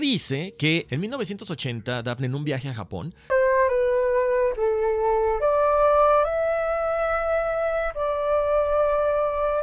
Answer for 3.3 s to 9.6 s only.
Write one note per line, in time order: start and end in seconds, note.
3.30 3.68 C5
3.68 4.53 B4
4.56 5.40 A4
5.40 6.24 D5
6.24 7.93 E5
7.94 9.62 D5